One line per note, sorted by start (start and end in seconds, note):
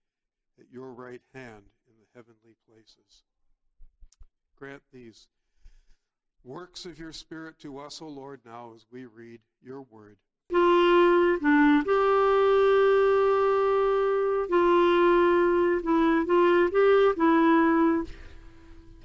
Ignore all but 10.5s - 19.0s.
10.50 11.38 F4
11.39 11.84 D4
11.85 14.49 G4
14.49 15.81 F4
15.82 16.26 E4
16.26 16.70 F4
16.70 17.15 G4
17.16 18.04 E4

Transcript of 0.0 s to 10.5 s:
at your right hand in the heavenly places. Grant these works of your Spirit to us, O Lord, now as we read your word